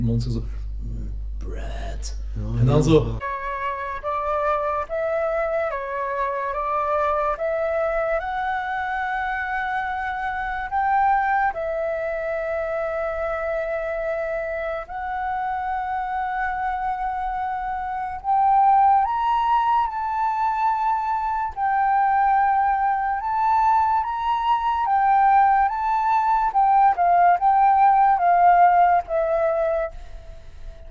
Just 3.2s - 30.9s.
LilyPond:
\new Staff \with { instrumentName = "flute" } { \time 4/4 \tempo 4 = 72 cis''4 d''4 e''4 cis''4 | d''4 e''4 fis''2~ | fis''4 g''4 e''2~ | e''2 fis''2~ |
fis''2 g''4 ais''4 | a''2 g''2 | a''4 ais''4 g''4 a''4 | g''8 f''8 g''4 f''4 e''4 | }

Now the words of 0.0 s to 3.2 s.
monster zo... "Mm, bread. en dan zo...